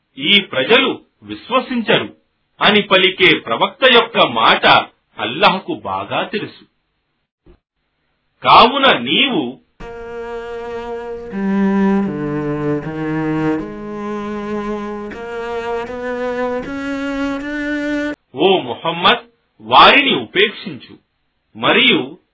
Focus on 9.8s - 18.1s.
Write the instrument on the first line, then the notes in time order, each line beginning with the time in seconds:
cello
9.80 A#3
11.32 G3
12.06 D3
12.84 D#3
13.59 G#3
15.13 A#3
15.87 B3
16.65 C#4
17.41 D4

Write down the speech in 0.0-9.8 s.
ఈ ప్రజలు విశ్వసించరు అని పలికే ప్రవక్త యొక్క మాట అల్లహకు బాగా తెలుసు. కావున నీవు